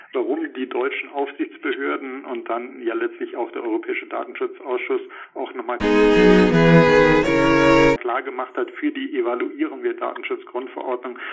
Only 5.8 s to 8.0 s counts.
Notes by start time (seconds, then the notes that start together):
5.80 G#3 B3 D#4 G#4
6.16 F#3
6.51 E3 G#4 B4
6.86 D#3
7.23 C#3 E4 A#4 C#5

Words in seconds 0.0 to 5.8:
warum die deutschen Aufsichtsbehörden und dann ja letztlich auch der Europäische Datenschutzausschuss auch nochmal